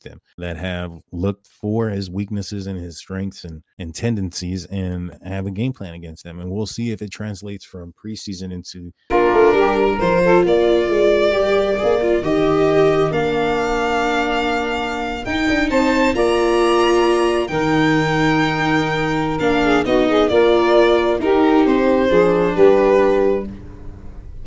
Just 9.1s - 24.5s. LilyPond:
<<
  \new Staff \with { instrumentName = "violin" } { \time 4/4 \tempo 4 = 134 ais'2 c''4 d''4~ | d''2. dis''4~ | dis''4 f''2.~ | f''4.~ f''16 g''4 a''4 ais''16~ |
ais''2~ ais''8. g''4~ g''16~ | g''2. f''4 | dis''4 d''2 ais'4 | c''2 b'2 | }
  \new Staff \with { instrumentName = "saxophone" } { \time 4/4 f'4 g'8 ais'4 a'8 ais'4~ | ais'1~ | ais'1~ | ais'2~ ais'8. c''4 d''16~ |
d''2~ d''8. ais'4~ ais'16~ | ais'2.~ ais'8 gis'8 | fis'8 gis'8 ais'2 g'4~ | g'4 gis'4 g'2 | }
  \new Staff \with { instrumentName = "viola" } { \time 4/4 d'2 f'2~ | f'4 g'4 gis'8 f'8 g'4~ | g'4 d'2.~ | d'4.~ d'16 dis'2 f'16~ |
f'2~ f'8. dis'4~ dis'16~ | dis'2. d'4 | dis'4 f'2 dis'4~ | dis'4 d'2. | }
  \new Staff \with { instrumentName = "tuba" } { \time 4/4 ais8 a8 g4 f4 ais4 | gis4 g4 ais4 dis4~ | dis4 ais2.~ | ais4.~ ais16 dis'8 d'8 c'4 ais16~ |
ais2~ ais8. dis4~ dis16~ | dis2. ais4 | b4 ais2 dis'4 | c'4 f4 g2 | }
>>